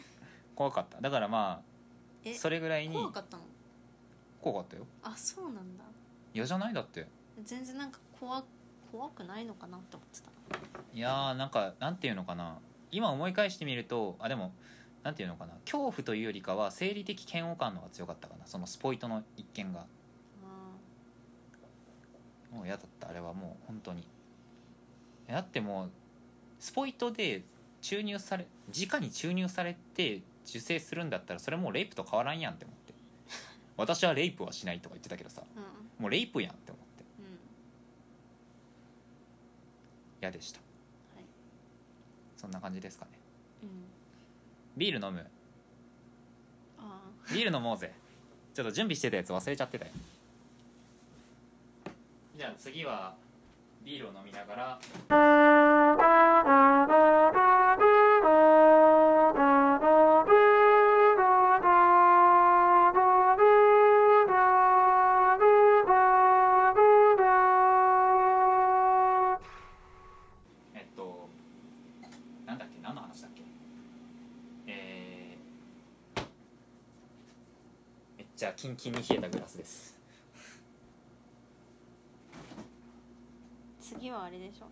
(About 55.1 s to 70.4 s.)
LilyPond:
\new Staff \with { instrumentName = "trombone" } { \time 4/4 \tempo 4 = 134 d'2 e'4 cis'4 | dis'4 fis'4 gis'4 dis'4~ | dis'4. cis'4 dis'4 gis'8~ | gis'4. fis'4 f'4.~ |
f'4. fis'4 gis'4.~ | gis'8 fis'2~ fis'8 gis'4 | fis'2 gis'4 fis'4~ | fis'1 | }